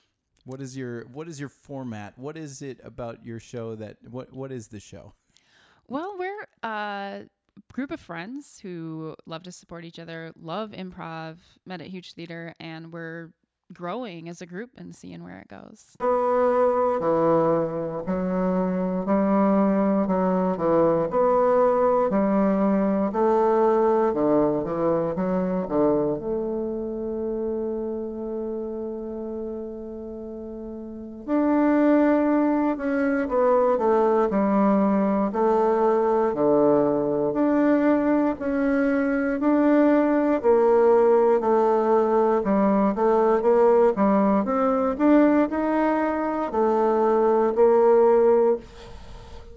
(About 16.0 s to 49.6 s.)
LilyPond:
\new Staff \with { instrumentName = "bassoon" } { \time 4/4 \tempo 4 = 59 b4 e4 fis4 g4 | fis8 e8 b4 g4 a4 | d8 e8 fis8 d8 a2~ | a2. d'4~ |
d'8 cis'8 b8 a8 g4 a4 | d4 d'4 cis'4 d'4 | ais4 a4 g8 a8 ais8 g8 | c'8 d'8 dis'4 a4 ais4 | }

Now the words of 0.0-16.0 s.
What is your what is your format? What is it about your show that what what is the show? Well, we're a group of friends who love to support each other, love improv, met at Huge Theater, and we're growing as a group and seeing where it goes.